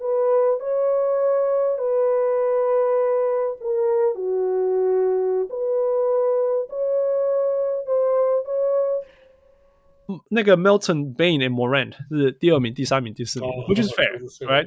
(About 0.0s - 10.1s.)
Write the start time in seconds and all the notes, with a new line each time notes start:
0.00 B4
0.59 C#5
1.78 B4
3.60 A#4
4.14 F#4
5.49 B4
6.69 C#5
7.86 C5
8.45 C#5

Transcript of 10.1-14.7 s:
那个 Milton Bane and Morant 是第二名、第三名、第四名，which is fair，right？